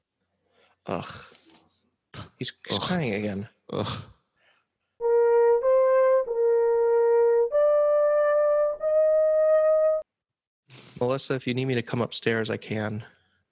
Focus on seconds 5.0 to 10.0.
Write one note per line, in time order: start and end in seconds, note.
5.00 5.62 A#4
5.62 6.24 C5
6.26 7.51 A#4
7.51 8.76 D5
8.80 10.02 D#5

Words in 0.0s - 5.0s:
Ugh. He's, he's Ugh. crying again. Ugh.